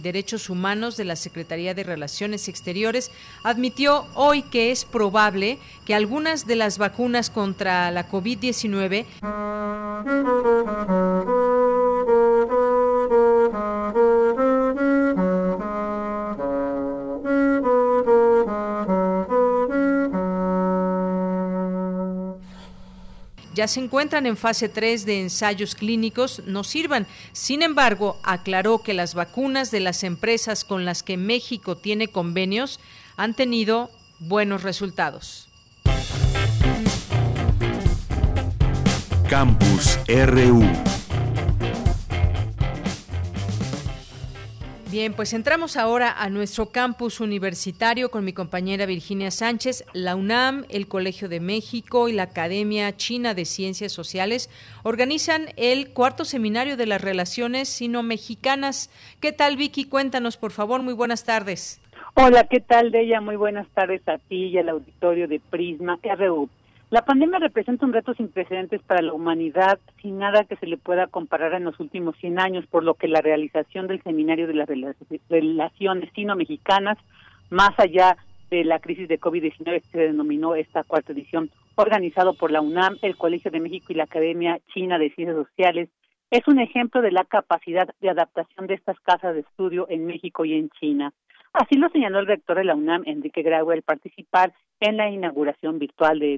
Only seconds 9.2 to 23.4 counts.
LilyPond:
\new Staff \with { instrumentName = "bassoon" } { \time 4/4 \tempo 4 = 146 gis2 cis'8 b8 ais8 gis8 | fis4 b2 ais4 | b4. ais4 gis4 ais8~ | ais8 c'4 cis'4 fis4 gis8~ |
gis4. cis2 cis'8~ | cis'8 b4 ais4 gis4 fis8~ | fis8 b4 cis'4 fis4.~ | fis1 | }